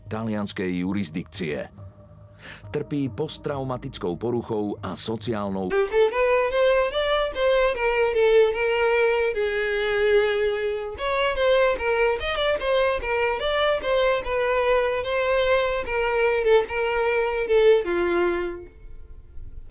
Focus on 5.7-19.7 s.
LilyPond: \new Staff \with { instrumentName = "violin" } { \time 4/4 \tempo 4 = 148 g'8 a'8 b'4 c''4 d''4 | c''4 ais'4 a'4 ais'4~ | ais'4 gis'2.~ | gis'4 cis''4 c''4 ais'4 |
dis''8 d''8 c''4 ais'4 d''4 | c''4 b'2 c''4~ | c''4 ais'4. a'8 ais'4~ | ais'4 a'4 f'2 | }